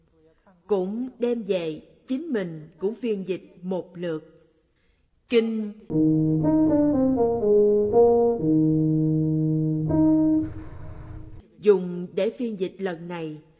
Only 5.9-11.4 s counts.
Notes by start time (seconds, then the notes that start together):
5.90 D#3
6.43 D#4
6.69 D4
6.93 C4
7.16 A#3
7.40 G#3
7.92 A#3
8.38 D#3
9.89 D#4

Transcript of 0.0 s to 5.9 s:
cũng đem về chính mình cũng phiên dịch một lượt. Kinh